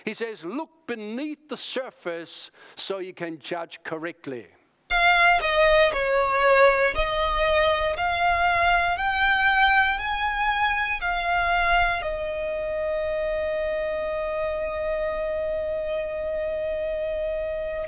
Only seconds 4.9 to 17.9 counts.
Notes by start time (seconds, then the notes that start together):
4.90 F5
5.41 D#5
5.92 C#5
6.94 D#5
7.96 F5
8.97 G5
9.98 G#5
11.00 F5
12.02 D#5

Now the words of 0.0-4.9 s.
He says, Look beneath the surface so you can judge correctly.